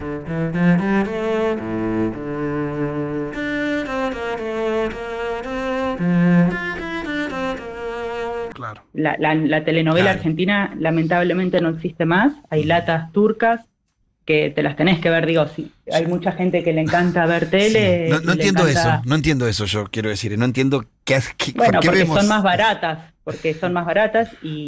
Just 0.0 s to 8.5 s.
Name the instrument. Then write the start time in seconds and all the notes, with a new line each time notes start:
cello
0.00 D3
0.27 E3
0.53 F3
0.79 G3
1.05 A3
1.59 A2
2.14 D3
3.33 D4
3.86 C4
4.12 A#3
4.38 A3
4.91 A#3
5.44 C4
5.99 F3
6.51 F4
6.79 E4
7.05 D4
7.30 C4
7.58 A#3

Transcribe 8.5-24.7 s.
Claro. La, telenovela argentina lamentablemente no existe más. Hay latas turcas que te las tenés que ver, digo, sí, hay mucha gente que le encanta ver tele. No, entiendo eso, no entiendo eso yo quiero decir, no entiendo qué, qué Bueno, porque son más baratas, porque son más baratas y...